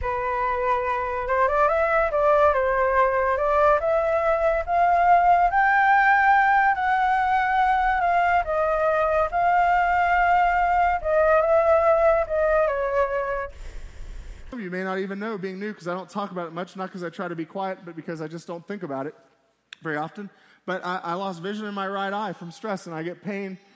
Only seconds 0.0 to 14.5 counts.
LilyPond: \new Staff \with { instrumentName = "flute" } { \time 4/4 \tempo 4 = 142 b'2. c''8 d''8 | e''4 d''4 c''2 | d''4 e''2 f''4~ | f''4 g''2. |
fis''2. f''4 | dis''2 f''2~ | f''2 dis''4 e''4~ | e''4 dis''4 cis''2 | }